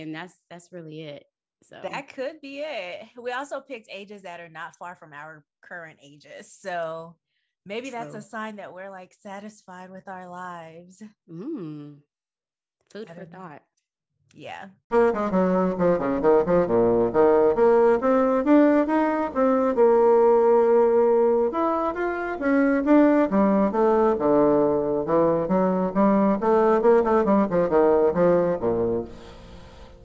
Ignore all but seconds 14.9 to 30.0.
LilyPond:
\new Staff \with { instrumentName = "bassoon" } { \time 4/4 \tempo 4 = 136 ais8 gis8 fis4 f8 cis8 dis8 f8 | ais,4 dis4 ais4 c'4 | d'4 dis'4 c'4 ais4~ | ais2. e'4 |
f'4 cis'4 d'4 g4 | a4 d2 e4 | fis4 g4 a4 ais8 a8 | g8 f8 dis4 f4 ais,4 | }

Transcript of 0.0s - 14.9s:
and that's that's really it. So that could be it. We also picked ages that are not far from our current ages. So maybe that's a sign that we're like satisfied with our lives. Mm. Food for thought. Yeah.